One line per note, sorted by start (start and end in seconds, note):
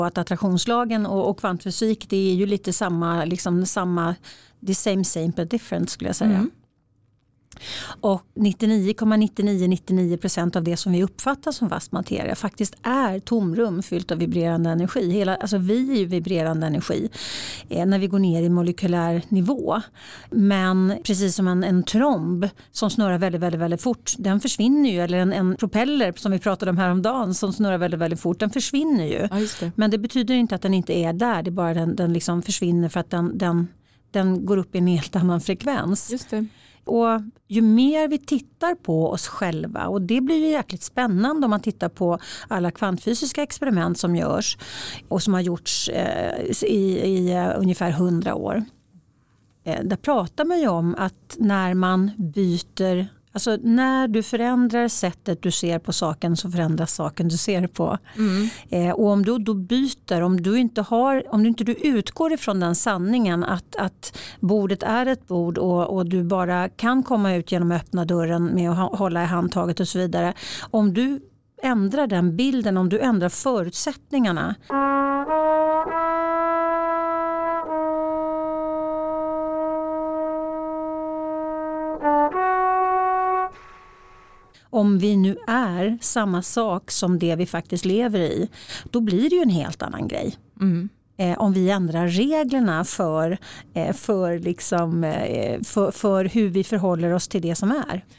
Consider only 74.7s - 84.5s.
74.70 75.26 C#4
75.26 75.86 D#4
75.87 77.65 E4
77.65 82.00 D#4
82.01 82.31 D4
82.31 83.51 F#4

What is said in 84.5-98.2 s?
om vi nu är samma sak som det vi faktiskt lever i, då blir det ju en helt annan grej. Mm eh, om vi ändrar reglerna för, eh, för, liksom, eh, för, för hur vi förhåller oss till det som är.